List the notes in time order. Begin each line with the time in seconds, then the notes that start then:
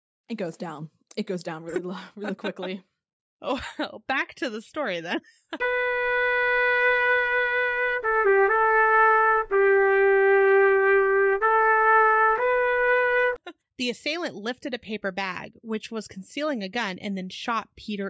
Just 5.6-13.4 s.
5.60 B4
8.03 A4
8.25 G4
8.48 A4
9.51 G4
11.41 A4
12.38 B4